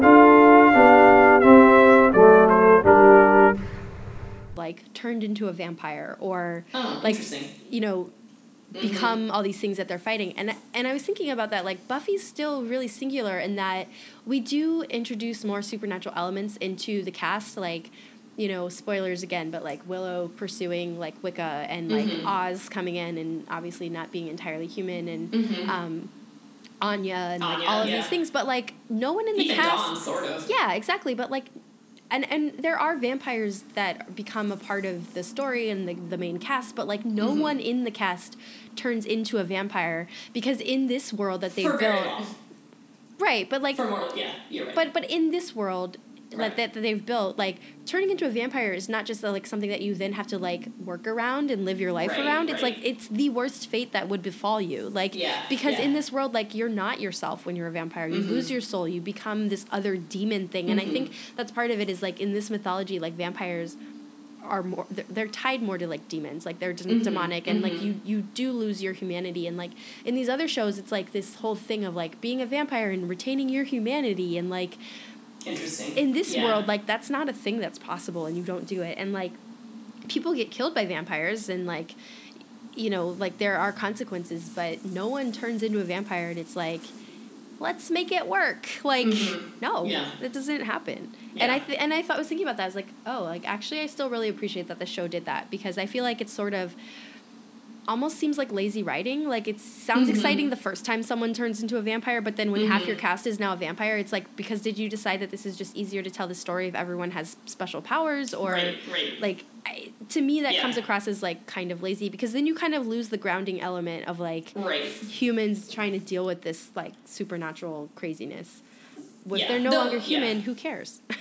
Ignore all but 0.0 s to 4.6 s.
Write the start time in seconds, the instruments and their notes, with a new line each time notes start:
0.00 tuba D4, trombone F4, horn A4, trumpet F5
0.73 tuba B3, trombone D4, horn G4
1.40 trombone C4, tuba C4, trumpet E5
2.12 tuba F#3, trombone A3, horn A4, trumpet D5
2.49 trumpet C5
2.83 tuba G3, trombone D4, horn G4, trumpet A#4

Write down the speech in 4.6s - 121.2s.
like turned into a vampire or Oh, like you know Mhm. become all these things that they're fighting and and I was thinking about that like Buffy's still really singular in that we do introduce more supernatural elements into the cast like you know spoilers again but like Willow pursuing like Wicca and like Mhm. Oz coming in and obviously not being entirely human and Mhm. um Anya and like all of yeah. these things but like no one in the Even cast Dawn, sort of. yeah, exactly. But like, and and there are vampires that become a part of the story and the the main cast, but like no Mhm. one in the cast turns into a vampire because in this world that they For built, right? But like, For more, yeah, you're right. but but in this world. Right. That, that they've built like turning into a vampire is not just like something that you then have to like work around and live your life Right, around. It's right. like it's the worst fate that would befall you. Like Yeah, because in this world like you're not yourself when you're a vampire. You Mhm. lose your soul. You become this other demon thing. And i think that's part of it is like in this mythology like vampires are more they're, they're tied more to like demons. Like they're d- Mhm, demonic. And like mhm. you you do lose your humanity. And like in these other shows it's like this whole thing of like being a vampire and retaining your humanity and like Interesting. in this Yeah. world like that's not a thing that's possible and you don't do it and like people get killed by vampires and like you know like there are consequences but no one turns into a vampire and it's like let's make it work like Mhm. no Yeah. that doesn't happen and i th- and i thought I was thinking about that i was like oh like actually i still really appreciate that the show did that because i feel like it's sort of almost seems like lazy writing. Like it sounds Mhm. exciting the first time someone turns into a vampire, but then when half your cast is now a vampire, it's like because did you decide that this is just easier to tell the story if everyone has special powers or Right, right. like I, to me that Yeah. comes across as like kind of lazy because then you kind of lose the grounding element of like Right. humans trying to deal with this like supernatural craziness. If Yeah. they're no Though- longer yeah. human, who cares?